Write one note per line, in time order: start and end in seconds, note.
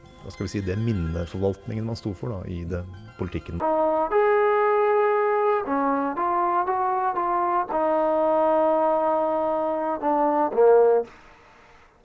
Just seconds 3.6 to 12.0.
3.60 4.10 D#4
4.10 5.64 G#4
5.66 6.16 C#4
6.16 6.66 F4
6.66 7.15 F#4
7.15 7.66 F4
7.71 10.00 D#4
10.00 10.51 D4
10.53 11.04 A#3